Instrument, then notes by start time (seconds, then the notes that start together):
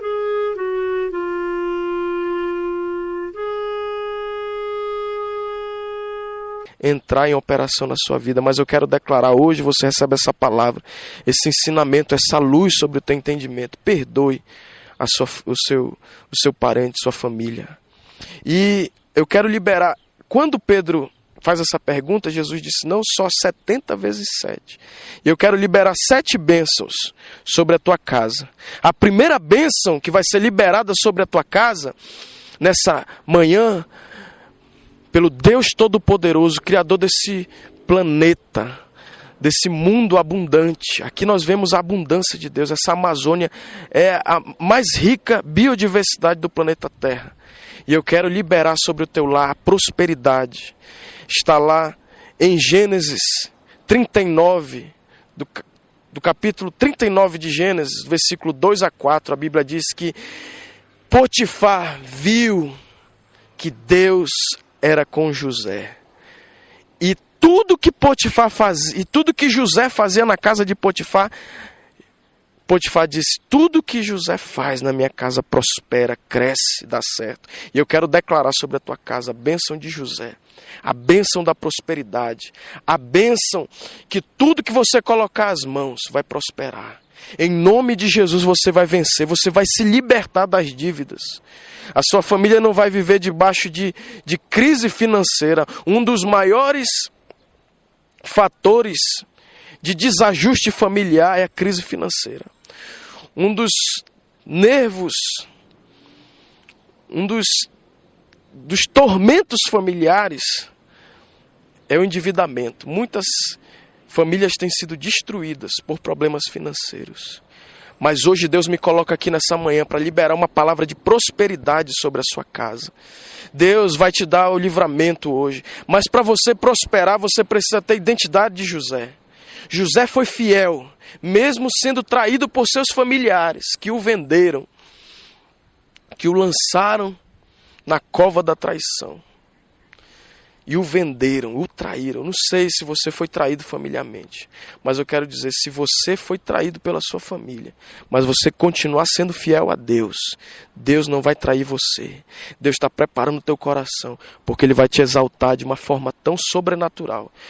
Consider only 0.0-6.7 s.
clarinet
0.00 G#4
0.55 F#4
1.11 F4
3.33 G#4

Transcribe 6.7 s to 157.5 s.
entrar em operação na sua vida, mas eu quero declarar hoje você recebe essa palavra, esse ensinamento, essa luz sobre o teu entendimento. Perdoe a sua, o, seu, o seu parente, sua família. E eu quero liberar. Quando Pedro faz essa pergunta, Jesus disse: não só 70 vezes 7. E eu quero liberar sete bênçãos sobre a tua casa. A primeira bênção que vai ser liberada sobre a tua casa nessa manhã, pelo Deus Todo-Poderoso, Criador desse planeta desse mundo abundante. Aqui nós vemos a abundância de Deus. Essa Amazônia é a mais rica biodiversidade do planeta Terra. E eu quero liberar sobre o teu lar a prosperidade. Está lá em Gênesis 39, do, do capítulo 39 de Gênesis, versículo 2 a 4, a Bíblia diz que Potifar viu que Deus era com José. E tudo que Potifar fazia, e tudo que José fazia na casa de Potifar, Potifar disse: Tudo que José faz na minha casa prospera, cresce, dá certo. E eu quero declarar sobre a tua casa a bênção de José, a bênção da prosperidade, a bênção que tudo que você colocar as mãos vai prosperar. Em nome de Jesus você vai vencer, você vai se libertar das dívidas. A sua família não vai viver debaixo de, de crise financeira. Um dos maiores fatores de desajuste familiar é a crise financeira. Um dos nervos, um dos, dos tormentos familiares é o endividamento. Muitas famílias têm sido destruídas por problemas financeiros. Mas hoje Deus me coloca aqui nessa manhã para liberar uma palavra de prosperidade sobre a sua casa. Deus vai te dar o livramento hoje. Mas para você prosperar, você precisa ter a identidade de José. José foi fiel, mesmo sendo traído por seus familiares, que o venderam, que o lançaram na cova da traição e o venderam, o traíram. Não sei se você foi traído familiarmente, mas eu quero dizer: se você foi traído pela sua família, mas você continuar sendo fiel a Deus, Deus não vai trair você. Deus está preparando o teu coração, porque Ele vai te exaltar de uma forma tão sobrenatural